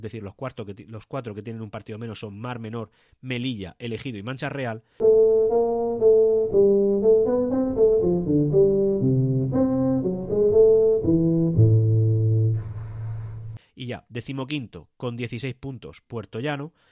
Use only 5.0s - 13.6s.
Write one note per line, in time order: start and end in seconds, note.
5.00 5.49 A3
5.49 5.99 A#3
5.99 6.50 A3
6.51 7.02 G3
7.02 7.25 A3
7.25 7.50 B3
7.50 7.75 C4
7.75 8.01 A3
8.02 8.25 F3
8.25 8.50 D3
8.52 9.00 G3
9.00 9.51 C3
9.52 10.03 C4
10.03 10.28 F#3
10.30 10.51 G#3
10.51 11.02 A3
11.03 11.54 E3
11.55 12.56 A2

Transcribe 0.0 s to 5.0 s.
decir, los, que los cuatro que tienen un partido menos son Mar Menor, Melilla, Elegido y Mancha Real,